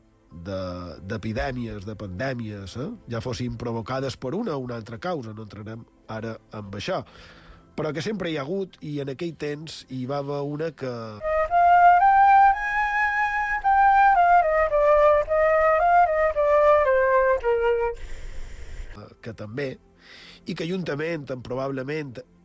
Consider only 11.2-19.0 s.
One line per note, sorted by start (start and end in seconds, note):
11.20 11.47 D#5
11.49 11.99 F5
11.99 12.52 G5
12.52 13.60 G#5
13.63 14.15 G5
14.15 14.42 F5
14.42 14.69 D#5
14.69 15.23 D5
15.27 15.79 D#5
15.79 16.06 F5
16.06 16.33 D#5
16.34 16.85 D5
16.85 17.39 C5
17.42 17.96 A#4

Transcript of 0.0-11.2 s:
d'epidèmies, de, de pandèmies, eh? ja fossin provocades per una o una altra causa, no entrarem ara amb això, però que sempre hi ha hagut, i en aquell temps hi va haver una que,